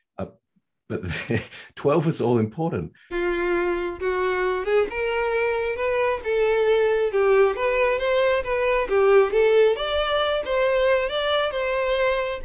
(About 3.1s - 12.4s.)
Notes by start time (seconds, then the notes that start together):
3.10 F4
3.99 F#4
4.65 G#4
4.89 A#4
5.75 B4
6.23 A4
7.12 G4
7.56 B4
7.98 C5
8.43 B4
8.88 G4
9.32 A4
9.75 D5
10.45 C5
11.09 D5
11.51 C5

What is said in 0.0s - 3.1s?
Uh, but 12 is all important.